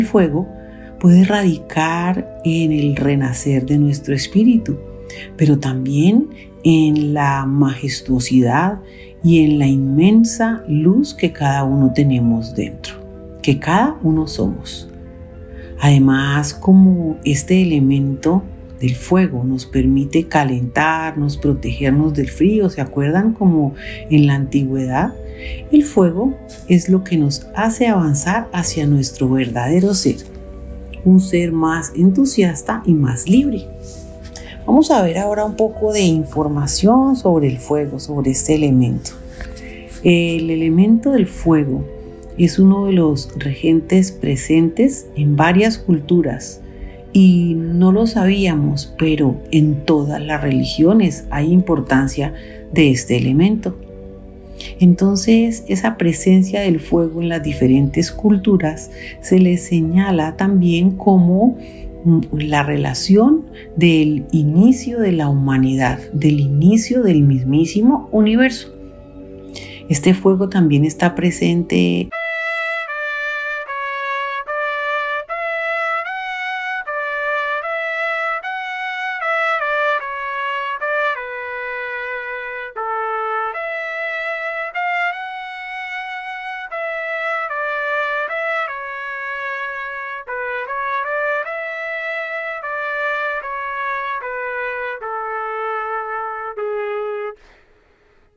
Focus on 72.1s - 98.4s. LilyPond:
\new Staff \with { instrumentName = "trumpet" } { \time 4/4 \tempo 4 = 76 e''4 d''4 cis''4 d''4 | e''4 fis''4 d''4 e''4 | fis''4 e''8 d''8 cis''4 d''8 b'8~ | b'4. a'4 e''4. |
f''8 fis''2 e''4 d''8~ | d''8 e''8 cis''2 b'8 cis''8 | d''8 e''4. d''4 cis''4 | b'4 a'2 gis'4 | }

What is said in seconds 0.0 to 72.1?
fuego puede radicar en el renacer de nuestro espíritu, pero también en la majestuosidad y en la inmensa luz que cada uno tenemos dentro, que cada uno somos. Además, como este elemento del fuego nos permite calentarnos, protegernos del frío, ¿se acuerdan como en la antigüedad? El fuego es lo que nos hace avanzar hacia nuestro verdadero ser, un ser más entusiasta y más libre. Vamos a ver ahora un poco de información sobre el fuego, sobre este elemento. El elemento del fuego es uno de los regentes presentes en varias culturas y no lo sabíamos, pero en todas las religiones hay importancia de este elemento. Entonces, esa presencia del fuego en las diferentes culturas se le señala también como la relación del inicio de la humanidad, del inicio del mismísimo universo. Este fuego también está presente